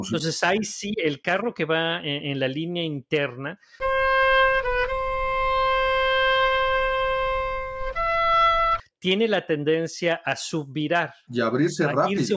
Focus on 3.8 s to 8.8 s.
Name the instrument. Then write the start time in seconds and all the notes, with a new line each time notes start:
oboe
3.80 C5
4.63 B4
4.87 C5
7.95 E5